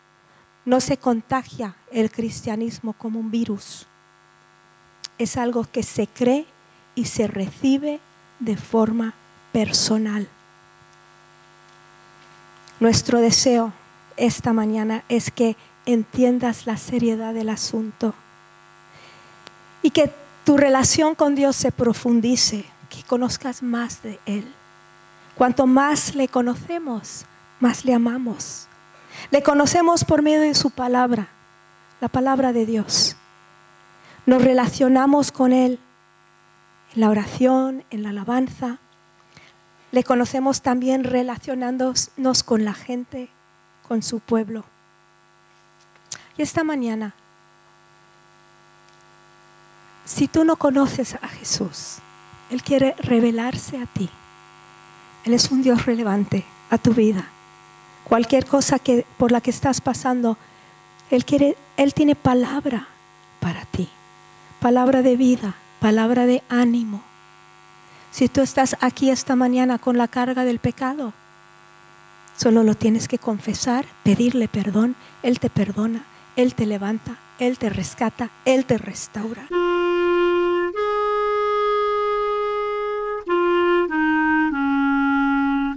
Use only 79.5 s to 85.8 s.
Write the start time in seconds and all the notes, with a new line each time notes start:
79.50 F4
80.73 G#4
83.26 F4
83.88 D#4
84.50 C#4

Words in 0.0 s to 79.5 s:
No se contagia el cristianismo como un virus. Es algo que se cree y se recibe de forma personal. Nuestro deseo esta mañana es que entiendas la seriedad del asunto y que tu relación con Dios se profundice, que conozcas más de Él. Cuanto más le conocemos, más le amamos. Le conocemos por medio de su palabra, la palabra de Dios. Nos relacionamos con Él en la oración, en la alabanza, le conocemos también relacionándonos con la gente, con su pueblo. Y esta mañana, si tú no conoces a Jesús, Él quiere revelarse a ti. Él es un Dios relevante a tu vida. Cualquier cosa que, por la que estás pasando, Él quiere, Él tiene palabra para ti, palabra de vida, palabra de ánimo. Si tú estás aquí esta mañana con la carga del pecado, solo lo tienes que confesar, pedirle perdón, Él te perdona, Él te levanta, Él te rescata, Él te restaura.